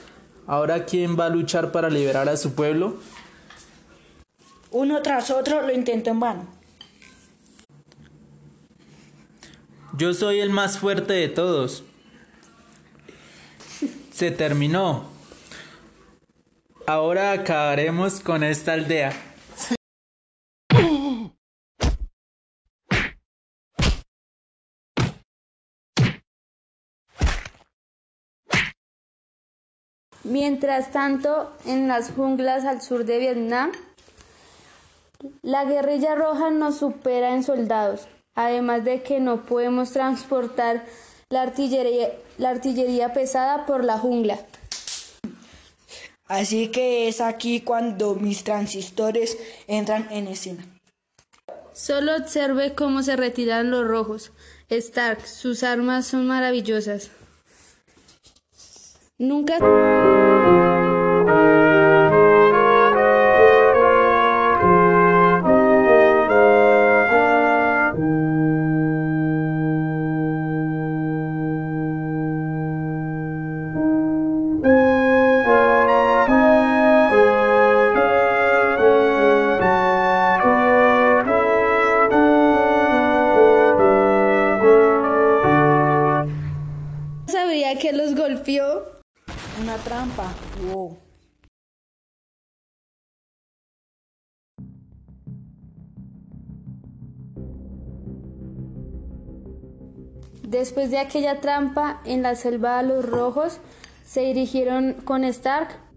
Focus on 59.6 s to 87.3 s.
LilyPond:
<<
  \new Staff \with { instrumentName = "trumpet" } { \time 4/4 \tempo 4 = 72 gis'2 ais'4 c''8 cis''8 | dis''4 cis''4 c''4 dis''4 | f''2 g''2~ | g''1~ |
g''2 gis''4. ais''8 | gis''2 f''4 fis''4 | a''4 d''4 e''4 fis''4~ | fis''4 e''4. d''4. | }
  \new Staff \with { instrumentName = "horn" } { \time 4/4 dis'4 f'8 gis'4 g'8 gis'8 ais'8 | c''4. ais'8 gis'4 g'4 | c''4 ais'2.~ | ais'1~ |
ais'2 c''4 cis''4 | dis''4 c''4 cis''2~ | cis''4 b'4 a'2 | b'2 a'2 | }
  \new Staff \with { instrumentName = "trombone" } { \time 4/4 c'2 dis'4. f'8 | fis'4 f'2 dis'4~ | dis'4 d'4 dis'2~ | dis'1~ |
dis'2. f'4 | dis'4 gis'2 cis'4 | fis'2 e'4 d'4~ | d'2 cis'4 fis'4 | }
  \new Staff \with { instrumentName = "tuba" } { \time 4/4 gis8 g8 f4 dis4 gis4~ | gis8 a8 ais4 f4 c'8 ais8 | gis4 ais4 dis2~ | dis1~ |
dis4 dis'4 c'4 ais4 | c'4 gis4 cis'4 a8 gis8 | fis4 b4 cis'4 d'8 cis'8 | b8 a8 g4 a4 d4 | }
>>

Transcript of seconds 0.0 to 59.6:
Ahora, ¿quién va a luchar para liberar a su pueblo? Uno tras otro lo intentó en vano. Yo soy el más fuerte de todos. Se terminó. Ahora acabaremos con esta aldea. Mientras tanto, en las junglas al sur de Vietnam, la guerrilla roja nos supera en soldados, además de que no podemos transportar la artillería, la artillería pesada por la jungla. Así que es aquí cuando mis transistores entran en escena. Solo observe cómo se retiran los rojos. Stark, sus armas son maravillosas. Nunca